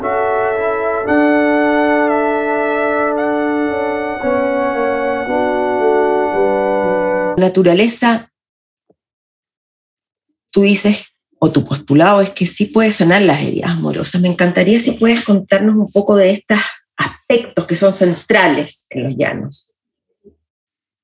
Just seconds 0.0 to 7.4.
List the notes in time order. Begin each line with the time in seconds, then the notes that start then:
0.00 C#4 F#4 A4 E5
0.55 E4
1.04 D4 F#5
2.08 E5
3.17 F#5
3.67 C#4
4.19 B3 C#4 C#5
4.73 A#3
5.26 B3 D4 F#4
5.78 A3
6.33 G3 B4
6.82 F#3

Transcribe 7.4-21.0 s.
naturaleza, tú dices, o tu postulado es que sí puede sanar las heridas amorosas. Me encantaría si puedes contarnos un poco de estos aspectos que son centrales en los llanos.